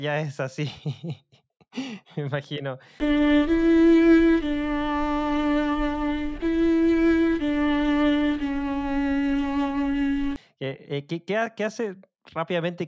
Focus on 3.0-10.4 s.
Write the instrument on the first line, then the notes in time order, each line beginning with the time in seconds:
viola
3.00 D4
3.47 E4
4.41 D4
6.41 E4
7.39 D4
8.39 C#4